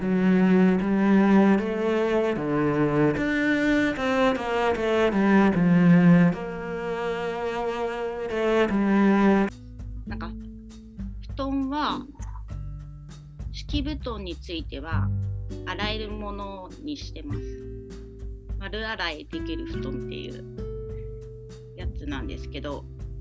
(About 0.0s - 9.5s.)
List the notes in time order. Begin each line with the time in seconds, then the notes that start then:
0.00 F#3
0.80 G3
1.59 A3
2.36 D3
3.17 D4
3.96 C4
4.35 A#3
4.75 A3
5.12 G3
5.54 F3
6.33 A#3
8.29 A3
8.69 G3